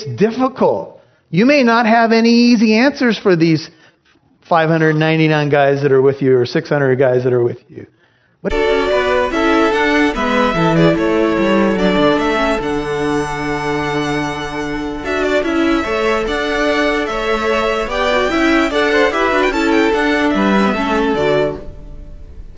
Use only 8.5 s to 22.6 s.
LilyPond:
<<
  \new Staff \with { instrumentName = "violin" } { \time 4/4 \tempo 4 = 147 d''2 e''4 fis''4 | e''4. d''8 cis''2 | d''4 e''4 fis''2~ | fis''1 |
e''8 d''8 e''2 fis''4~ | fis''4 e''2 g''4~ | g''4 fis''4 e''8. g''16 a''8 g''8 | fis''4 e''2 d''4 | }
  \new Staff \with { instrumentName = "violin" } { \time 4/4 a'4 b'4 a'2 | b'4 a'8 gis'8 a'2~ | a'1~ | a'1~ |
a'2 cis''4 d''4~ | d''4 cis''2 d''4 | e''4 d''8 c''8 b'4 a'4~ | a'4 b'4 a'2 | }
  \new Staff \with { instrumentName = "viola" } { \time 4/4 fis'2 e'4 d'4 | b4 e'2. | d'4. cis'8 d'2~ | d'1 |
fis'4 e'4 a'2~ | a'2. g'8 fis'8 | e'4 a'4 g'8 fis'8 e'4 | d'4. cis'16 b16 cis'4 fis'4 | }
  \new Staff \with { instrumentName = "cello" } { \time 4/4 d'8 cis'8 b4 cis'4 d'4 | gis4 e4 a4 g4 | fis8 d8 a4 d2~ | d1 |
d'4 cis'4 a4 d'4~ | d'4 a2 b4 | cis'4 d'4 e'8 d'8 cis'4 | d'4 g4 a4 d4 | }
>>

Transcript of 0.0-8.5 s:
difficult. You may not have any easy answers for these 599 guys that are with you or 600 guys that are with you. What